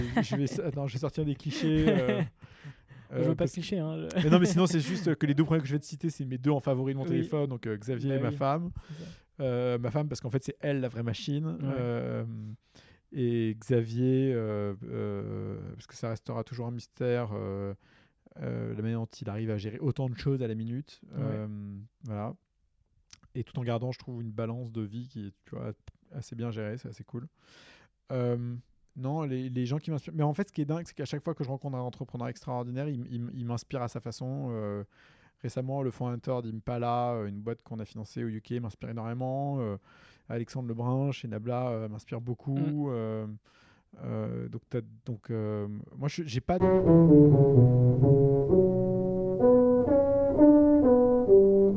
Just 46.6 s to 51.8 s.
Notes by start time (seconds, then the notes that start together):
46.60 F#3
46.85 E3
47.07 D3
47.31 C#3
47.54 B2
48.01 C#3
48.49 F#3
49.39 B3
49.87 C#4
50.37 D4
50.82 B3
51.27 G3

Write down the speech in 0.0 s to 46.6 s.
je, vais, attends, je vais sortir des clichés. euh, je euh, veux pas parce- te cliché. Hein. je- Mais non, mais sinon, c'est juste que les deux premiers que je vais te citer, c'est mes deux en favori de mon Oui. téléphone, donc euh, Xavier Bah et ma oui. femme. Euh, ma femme, parce qu'en fait, c'est elle la vraie machine. Ouais. Euh, et Xavier, euh, euh, parce que ça restera toujours un mystère, euh, euh, la manière dont il arrive à gérer autant de choses à la minute. Euh, voilà. Et tout en gardant, je trouve, une balance de vie qui est tu vois, assez bien gérée, c'est assez cool. Non, les, les gens qui m'inspirent. Mais en fait, ce qui est dingue, c'est qu'à chaque fois que je rencontre un entrepreneur extraordinaire, il, m'inspire à sa façon. Euh, récemment, le fondateur d'Impala, euh, une boîte qu'on a financée au UK, m'inspire énormément. Euh, Alexandre Lebrun chez Nabla euh, m'inspire beaucoup. Euh, donc, donc moi, je j'ai pas